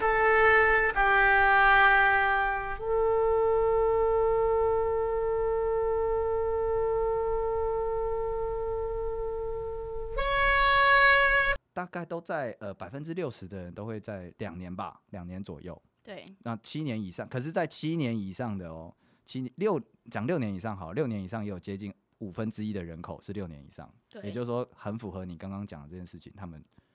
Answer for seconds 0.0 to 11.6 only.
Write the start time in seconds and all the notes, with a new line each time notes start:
0.00 A4
0.94 G4
2.79 A4
10.16 C#5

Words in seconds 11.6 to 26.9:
大概都在呃百分之六十的人都会在两年吧，两年左右。对。那七年以上，可是，在七年以上的哦，七六讲六年以上好，六年以上也有接近五分之一的人口是六年以上。对。也就是说，很符合你刚刚讲的这件事情，他们